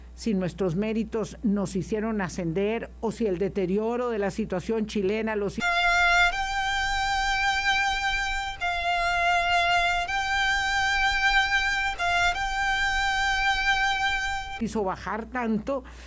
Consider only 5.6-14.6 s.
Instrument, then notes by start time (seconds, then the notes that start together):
violin
5.60 F5
6.31 G5
8.60 F5
10.07 G5
11.98 F5
12.34 G5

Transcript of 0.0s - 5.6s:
si nuestros méritos nos hicieron ascender o si el deterioro de la situación chilena los